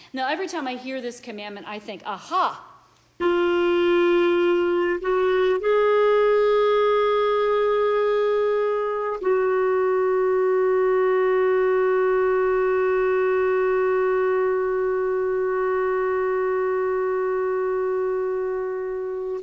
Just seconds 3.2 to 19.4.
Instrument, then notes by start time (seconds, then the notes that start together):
clarinet
3.20 F4
5.00 F#4
5.60 G#4
9.20 F#4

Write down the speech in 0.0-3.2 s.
Now, every time I hear this commandment, I think, aha,